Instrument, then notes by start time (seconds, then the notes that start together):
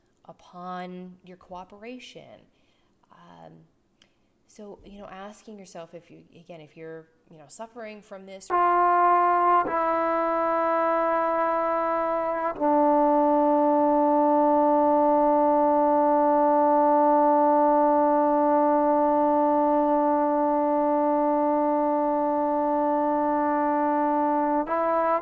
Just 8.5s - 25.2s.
trombone
8.50 F4
9.66 E4
12.55 D4
24.66 E4